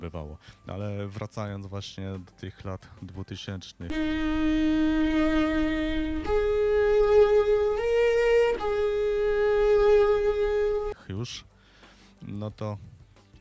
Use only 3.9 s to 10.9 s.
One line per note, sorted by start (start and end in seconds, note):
3.90 6.24 D#4
6.25 7.78 G#4
7.78 8.56 A#4
8.59 10.92 G#4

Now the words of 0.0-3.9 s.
bywało. Ale wracając właśnie do tych lat 2000